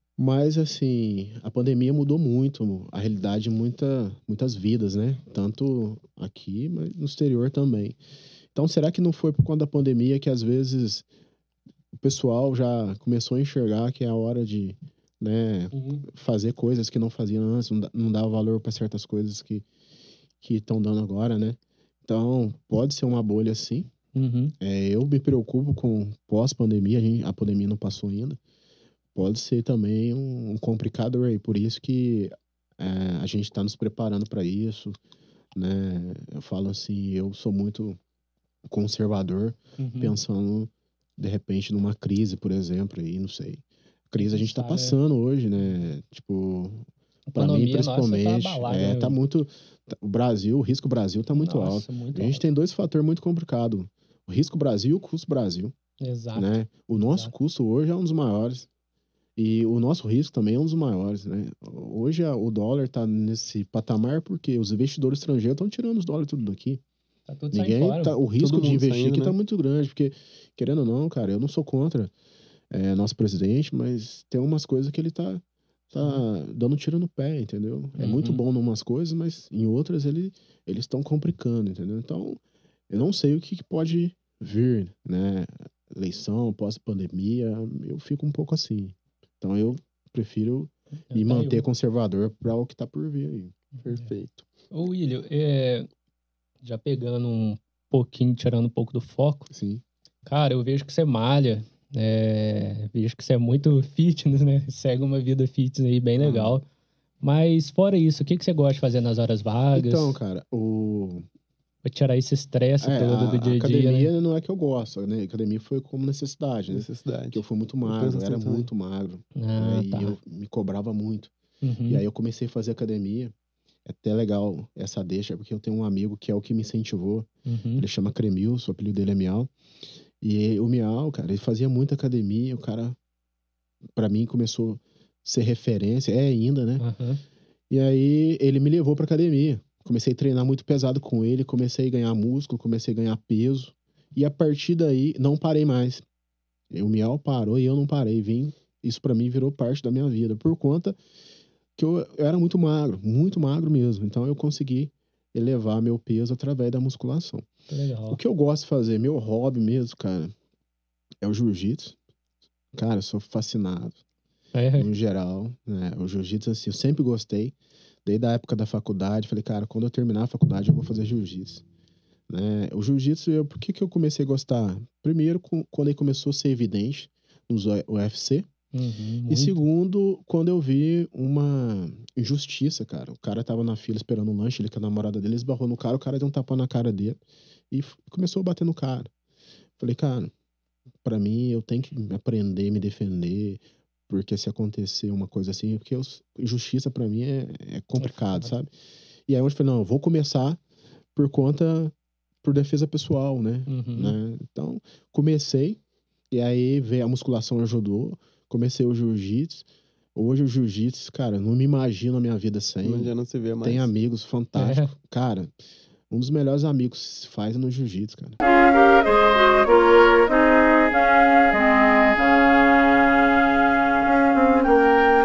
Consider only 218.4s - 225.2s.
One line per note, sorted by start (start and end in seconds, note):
218.40 219.03 C#4
218.40 218.73 F4
218.40 218.71 G#4
218.40 219.01 F5
218.73 219.03 G4
218.73 219.04 A#4
219.01 219.65 G#3
219.01 219.34 G#4
219.01 219.67 C5
219.01 219.64 D#5
219.34 219.65 F#4
219.64 220.28 A#3
219.64 220.27 F4
219.64 220.30 A#4
219.64 220.26 C#5
220.27 220.90 C4
220.27 220.90 D#4
220.27 224.64 G#4
220.27 220.89 D#5
220.90 221.52 C#4
220.90 221.52 F5
221.52 222.15 G#3
221.52 222.16 C4
221.52 222.14 D#5
222.16 224.05 C#3
222.16 225.24 C#4
222.16 224.63 F5
224.05 224.34 C#4
224.34 224.65 C4
224.63 225.24 A#3
224.63 225.24 A#4
224.63 225.24 G5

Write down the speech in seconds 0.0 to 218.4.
Mas, assim, a pandemia mudou muito a realidade de muita, muitas vidas, né? Tanto aqui, mas no exterior também. Então, será que não foi por conta da pandemia que, às vezes, o pessoal já começou a enxergar que é a hora de né, Uhum. fazer coisas que não fazia antes, não dava valor para certas coisas que, que estão dando agora, né? Então, pode ser uma bolha sim. Uhum. É, eu me preocupo com pós-pandemia, a, gente- a pandemia não passou ainda. Pode ser também um, um complicador aí, por isso que é, a gente está nos preparando para isso, né? Eu falo assim, eu sou muito conservador, Uhum. pensando de repente numa crise, por exemplo, aí não sei. Crise a gente tá Sabe, é. passando hoje, né? Tipo, para mim nossa principalmente, tá abalada, é, tá muito tá- o Brasil, o risco Brasil tá muito alto. Nossa, muito A gente alto. tem dois fatores muito complicados. O risco Brasil e o custo Brasil, Exato. né? O nosso Exato. custo hoje é um dos maiores. E o nosso risco também é um dos maiores, né? Hoje a- o dólar tá nesse patamar porque os investidores estrangeiros estão tirando os dólares tudo daqui. Tá tudo saindo Ninguém fora. tá, o risco de investir saindo, aqui né? tá muito grande, porque querendo ou não, cara, eu não sou contra é, nosso presidente, mas tem umas coisas que ele tá tá dando tiro no pé, entendeu? É muito Uhum. bom em umas coisas, mas em outras ele eles estão complicando, entendeu? Então, eu não sei o que, que pode vir, né? Eleição, pós-pandemia, eu fico um pouco assim. Então, eu prefiro Eu me tenho- manter conservador para o que tá por vir aí. Perfeito. Ô, William, é, já pegando um pouquinho, tirando um pouco do foco, Sim. cara, eu vejo que você malha, é, vejo que você é muito fitness, né? Segue uma vida fitness aí bem legal. Mas fora isso, o que, que você gosta de fazer nas horas vagas? Então, cara, o Pra tirar esse estresse É, todo a, do dia a dia, academia né? não é que eu gosto, né? A academia foi como necessidade, né? Necessidade. Porque eu fui muito magro, assim era também. muito magro. Ah, aí tá. eu me cobrava muito. Uhum. E aí eu comecei a fazer academia. É até legal essa deixa, porque eu tenho um amigo que é o que me incentivou. Uhum. Ele chama Cremilson, o apelido dele é Miau. E o Miau, cara, ele fazia muita academia. O cara, pra mim, começou a ser referência. É ainda, né? Aham. E aí ele me levou pra academia. Comecei a treinar muito pesado com ele, comecei a ganhar músculo, comecei a ganhar peso. E a partir daí não parei mais. O Miau parou e eu não parei. Vim, isso pra mim virou parte da minha vida por conta que eu, eu era muito magro, muito magro mesmo. Então eu consegui elevar meu peso através da musculação. Legal. O que eu gosto de fazer, meu hobby mesmo, cara, é o jiu-jitsu. Cara, eu sou fascinado É, no geral, né? O jiu-jitsu, assim, eu sempre gostei. Desde a época da faculdade, falei, cara, quando eu terminar a faculdade, eu vou fazer jiu-jitsu. Né? O jiu-jitsu, eu, por que, que eu comecei a gostar? Primeiro, com- quando ele começou a ser evidente nos UFC. uhum, E segundo, quando eu vi uma injustiça, cara. O cara tava na fila esperando um lanche, ele com a namorada dele, esbarrou no cara, o cara deu um tapão na cara dele e começou a bater no cara. Falei, cara, pra mim eu tenho que aprender me defender, porque se acontecer uma coisa assim, porque eu, injustiça pra mim é, é complicado, É sabe? E aí eu falei, não, eu vou começar por conta, por defesa pessoal, né? Uhum. né? Então, comecei, e aí veio a musculação ajudou, comecei o jiu-jitsu. Hoje o jiu-jitsu, cara, não me imagino a minha vida sem. Não já não se vê mais. Tem amigos fantásticos. Cara, um dos melhores amigos se faz é no jiu-jitsu, cara.